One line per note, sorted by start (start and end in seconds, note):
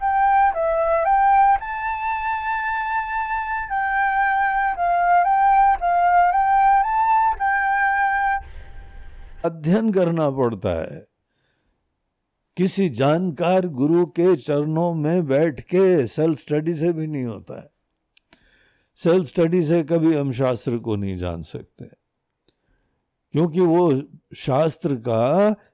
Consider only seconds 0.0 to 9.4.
0.00 0.53 G5
0.53 1.05 E5
1.05 1.57 G5
1.60 3.69 A5
3.69 4.74 G5
4.76 5.24 F5
5.24 5.77 G5
5.80 6.31 F5
6.31 6.83 G5
6.83 7.35 A5
7.39 8.44 G5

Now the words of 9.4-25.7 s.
अध्ययन करना पड़ता है। किसी जानकार गुरु के चरणों में बैठ के सेल्फ स्टडी से भी नहीं होता है। सेल्फ स्टडी से कभी हम शास्त्र को नहीं जान सकते। क्योंकि वो शास्त्र का